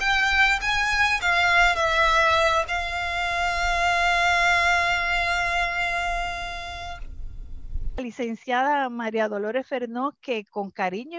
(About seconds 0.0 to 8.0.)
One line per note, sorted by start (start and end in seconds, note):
0.00 0.59 G5
0.61 1.20 G#5
1.21 1.75 F5
1.75 2.64 E5
2.68 6.98 F5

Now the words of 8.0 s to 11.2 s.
licenciada María Dolores Fernós que con cariño